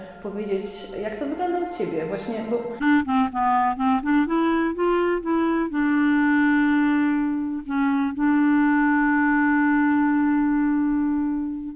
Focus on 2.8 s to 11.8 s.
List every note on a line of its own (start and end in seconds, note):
2.80 3.04 D4
3.05 3.29 C4
3.31 3.76 B3
3.76 4.00 C4
4.02 4.26 D4
4.26 4.74 E4
4.75 5.21 F4
5.21 5.70 E4
5.70 7.63 D4
7.66 8.14 C#4
8.14 11.75 D4